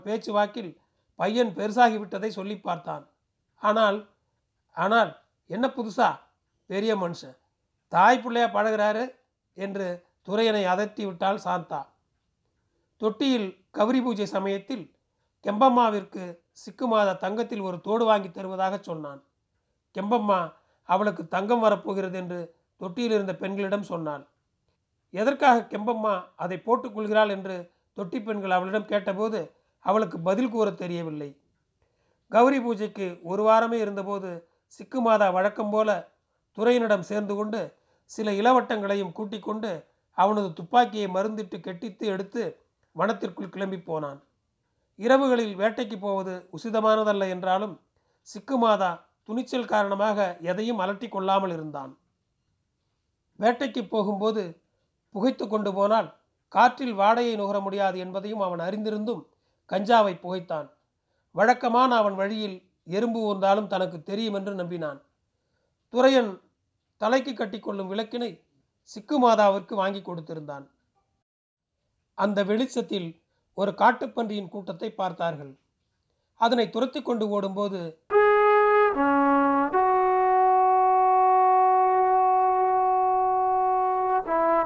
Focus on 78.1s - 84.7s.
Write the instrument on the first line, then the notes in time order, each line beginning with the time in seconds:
trombone
78.10 G#4
78.93 C#4
79.72 F#4
84.26 E4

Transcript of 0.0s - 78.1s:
பேச்சு வாக்கில் பையன் பெருசாகிவிட்டதை சொல்லி பார்த்தான். ஆனால் ஆனால் என்ன புதுசா? பெரிய மனுஷன். தாய் பிள்ளையா பழகிறாரு? என்று துரையனை அதட்டி விட்டாள் சாந்தா. தொட்டியில் கௌரி பூஜை சமயத்தில் கெம்பம்மாவிற்கு சிக்குமாதா தங்கத்தில் ஒரு தோடு வாங்கி தருவதாக சொன்னான். கெம்பம்மா அவளுக்கு தங்கம் வரப்போகிறது என்று தொட்டியில் இருந்த பெண்களிடம் சொன்னாள். எதற்காக கெம்பம்மா அதை போட்டுக்கொள்கிறாள் என்று தொட்டி பெண்கள் அவளிடம் கேட்டபோது அவளுக்கு பதில் கூற தெரியவில்லை. கௌரி பூஜைக்கு ஒரு வாரமே இருந்தபோது சிக்கு மாதா வழக்கம் போல துறையினிடம் சேர்ந்து கொண்டு சில இளவட்டங்களையும் கூட்டிக் கொண்டு அவனது துப்பாக்கியை மருந்திட்டு கெட்டித்து எடுத்து வனத்திற்குள் கிளம்பி போனான். இரவுகளில் வேட்டைக்கு போவது உசிதமானதல்ல என்றாலும் சிக்கு மாதா துணிச்சல் காரணமாக எதையும் அலட்டி கொள்ளாமல் இருந்தான். வேட்டைக்கு போகும்போது புகைத்து கொண்டு போனால் காற்றில் வாடையை நுகர முடியாது என்பதையும் அவன் அறிந்திருந்தும் கஞ்சாவை புகைத்தான். வழக்கமான அவன் வழியில் எறும்பு ஊர்ந்தாலும் தனக்கு தெரியும் என்று நம்பினான். துரையன் தலைக்கு கட்டிக்கொள்ளும் விளக்கினை சிக்கு மாதாவிற்கு வாங்கி கொடுத்திருந்தான். அந்த வெளிச்சத்தில் ஒரு காட்டுப்பன்றியின் கூட்டத்தை பார்த்தார்கள். அதனை துரத்தி கொண்டு ஓடும்போது